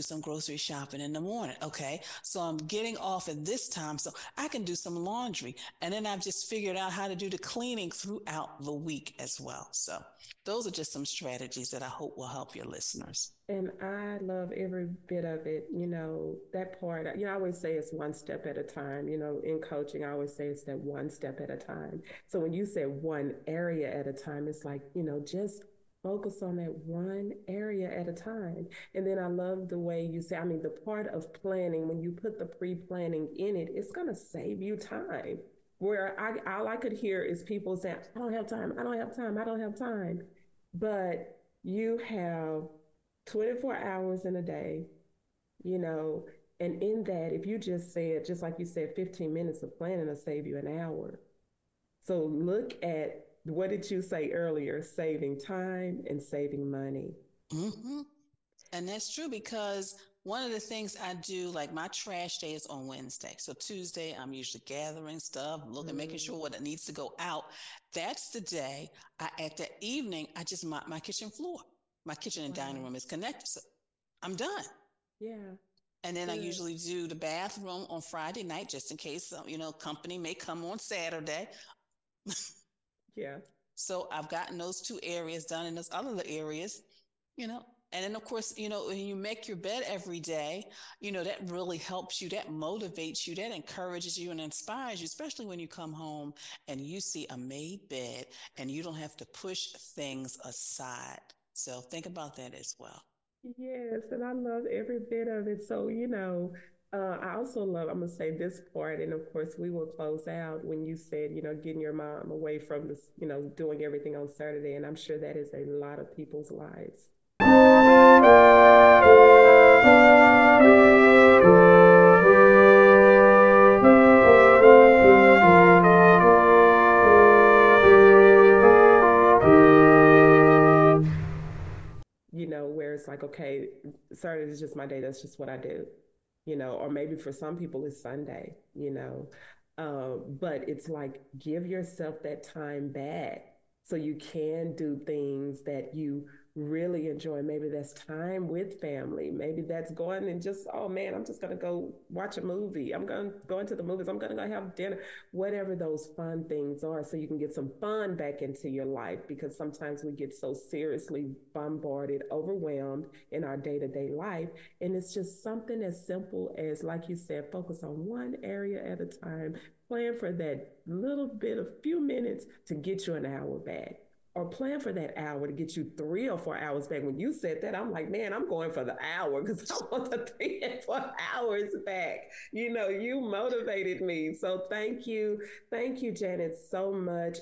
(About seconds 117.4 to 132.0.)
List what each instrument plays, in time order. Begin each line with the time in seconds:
117.40 tuba C4, trombone D#4, horn C5, trumpet A5
117.86 trombone F4
118.20 tuba A#3, horn D5, trumpet G5
119.00 tuba A3, horn C5, trumpet F5
119.43 trombone E4
119.82 tuba B3, trombone D4, horn D5
120.58 tuba C4, trombone G4, trumpet E5
121.03 horn C5
121.40 tuba F3, trombone A4, trumpet D5
122.20 tuba G3, trombone G4, horn B4
123.81 tuba C4, horn C5, trumpet E5
124.24 tuba A#3
124.59 tuba A3, trombone C4, trumpet F5
125.02 tuba G3
125.41 tuba F3, trombone F4, horn A#4
125.82 horn A4, trumpet D#5
126.19 tuba A#3, horn A#4, trumpet D5
127.02 tuba G#3
127.81 tuba G3, trombone G4
128.61 tuba A#3, trombone G#4
129.01 trombone F4
129.39 tuba D#3, trombone G4, trumpet D#5